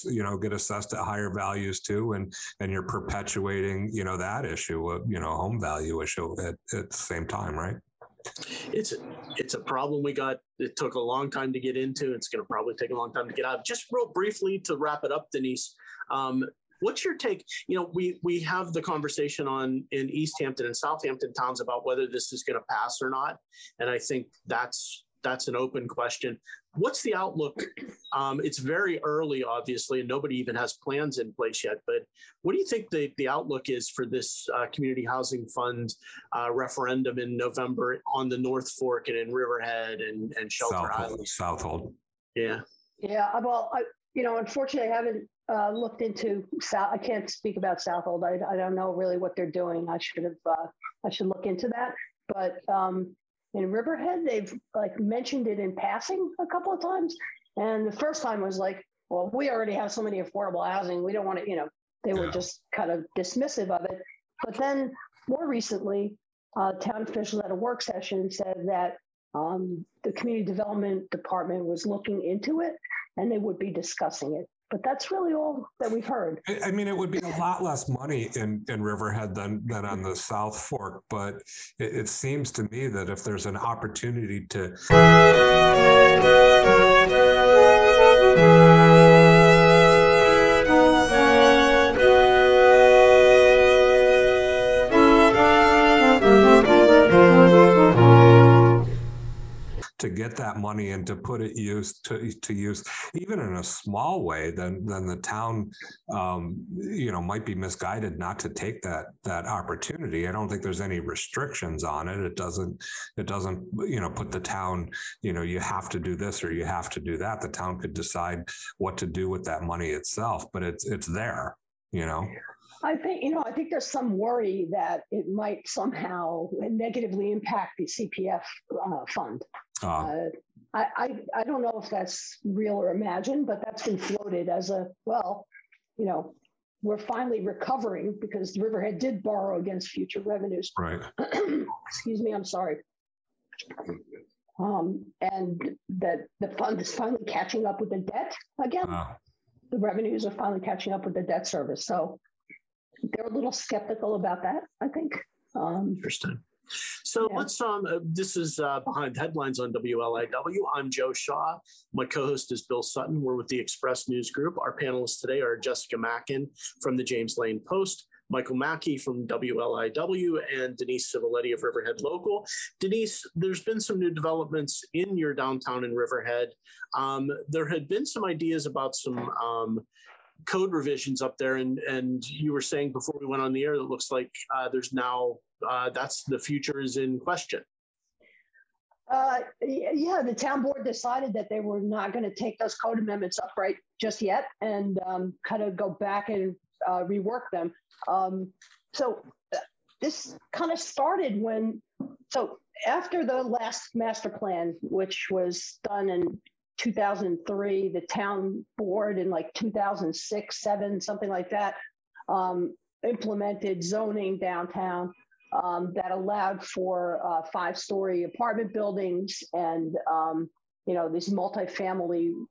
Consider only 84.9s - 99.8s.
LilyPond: <<
  \new Staff \with { instrumentName = "violin" } { \time 4/4 \tempo 4 = 138 e''4 dis''4 cis''4 dis''4 | cis''4 dis''2. | e''1~ | e''4~ e''16 fis''2~ fis''8.~ |
fis''16 dis''2.~ dis''8.~ | dis''2. e''4 | f''2 e''4 d''4 | c''2 ais'2 | }
  \new Staff \with { instrumentName = "clarinet" } { \time 4/4 b'2 cis''4 b'4 | ais'8 cis''8 b'2.~ | b'1~ | b'2~ b'16 cis''4.~ cis''16~ |
cis''16 b'2.~ b'8.~ | b'2. a'4~ | a'2 g'4 f'8 ais'8~ | ais'4 a'4 f'2 | }
  \new Staff \with { instrumentName = "saxophone" } { \time 4/4 gis'4 fis'2.~ | fis'2 gis'4 a'8 fis'8 | gis'1~ | gis'4~ gis'16 dis'4 cis'4.~ cis'16~ |
cis'16 fis'2.~ fis'8.~ | fis'2. e'4 | d'4. c'8 ais8 c'8 d'8 dis'8 | f'8 c'8 f'8 dis'8 cis'2 | }
  \new Staff \with { instrumentName = "double bass" } { \time 4/4 e4 b4 ais4 b4 | fis4 b2. | e1~ | e16 e'4 b4 ais4.~ ais16~ |
ais16 b2.~ b8.~ | b2. cis'4 | d'2 g8 a8 ais4 | f2 ais,2 | }
>>